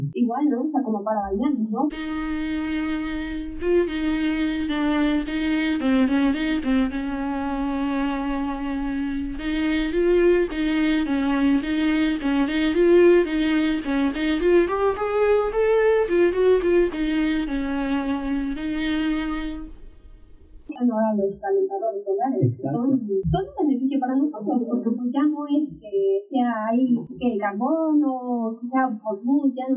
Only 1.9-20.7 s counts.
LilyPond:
\new Staff \with { instrumentName = "viola" } { \time 4/4 \tempo 4 = 108 dis'2. f'8 dis'8~ | dis'4 d'4 dis'4 c'8 cis'8 | dis'8 c'8 cis'2.~ | cis'4. dis'4 f'4 dis'8~ |
dis'8 cis'4 dis'4 cis'8 dis'8 f'8~ | f'8 dis'4 cis'8 dis'8 f'8 g'8 gis'8~ | gis'8 a'4 f'8 fis'8 f'8 dis'4 | cis'2 dis'2 | }